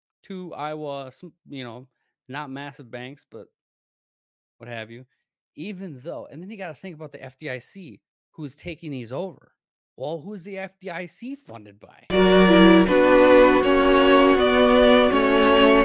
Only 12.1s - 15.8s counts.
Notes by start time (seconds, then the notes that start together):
12.10 F#3 F#4 A#4 D5
12.48 E4
12.87 B3 D4 F#4 B4
13.61 A#3 C#4 C#5
14.35 B3 D5
15.10 A3 C#4 C#5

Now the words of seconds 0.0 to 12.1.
two Iowa, some, you know, not massive banks, but what have you. Even though, and then you got to think about the FDIC who's taking these over. Well, who's the FDIC funded by?